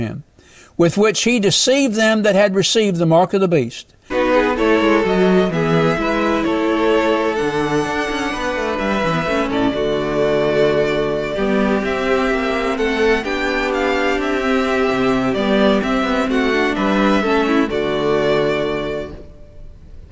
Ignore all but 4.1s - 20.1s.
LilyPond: <<
  \new Staff \with { instrumentName = "violin" } { \time 4/4 \tempo 4 = 128 b'4 cis''4 dis''4 e''4~ | e''4 cis''2 fis''4~ | fis''2 e''4. d''8~ | d''1~ |
d''8 e''2 fis''4 g''8~ | g''8 f''4 e''2~ e''8 | d''4 e''4 fis''4 e''4~ | e''4 d''2. | }
  \new Staff \with { instrumentName = "violin" } { \time 4/4 fis'8 gis'8 a'2 gis'4 | b'4 a'2.~ | a'4 b'2~ b'8 a'8 | fis'2.~ fis'8 g'8~ |
g'2~ g'8 a'4 g'8~ | g'1~ | g'2 fis'4 b'4 | a'8 e'8 fis'2. | }
  \new Staff \with { instrumentName = "viola" } { \time 4/4 dis'4 e'4 fis'4 b4 | e'2. d'4~ | d'2~ d'8 cis'16 b16 cis'4 | a2.~ a8 b8~ |
b8 c'2. d'8~ | d'2 c'2 | b4 c'4. d'4. | cis'4 a2. | }
  \new Staff \with { instrumentName = "cello" } { \time 4/4 b4 a8 gis8 fis4 e4 | gis4 a2 d4 | d'8 cis'8 b8 a8 g8 e8 a8 a,8 | d2.~ d8 g8~ |
g8 c'4 ais4 a4 b8~ | b4. c'4. c4 | g4 c'8 b8 a4 g4 | a4 d2. | }
>>